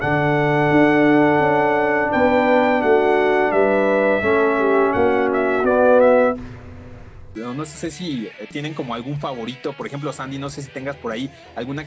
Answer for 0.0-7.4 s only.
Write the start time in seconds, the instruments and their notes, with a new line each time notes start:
0.00 tuba D3, trombone D4, horn A4, trumpet F#5
0.70 tuba D4
1.39 tuba C#4
2.11 tuba B3, horn B4, trumpet G5
2.81 tuba A3, horn F#4, trumpet F#5
3.51 tuba G3, horn B4, trumpet E5
4.21 tuba A3, trombone C#4, horn A4
4.59 horn G4
4.92 tuba A#3, horn F#4, trumpet F#5
5.33 trumpet E5
5.62 tuba B3, trombone B3, trumpet D5
6.00 trumpet E5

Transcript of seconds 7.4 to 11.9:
No sé si tienen como algún favorito. Por ejemplo, Sandy, no sé si tengas por ahí alguna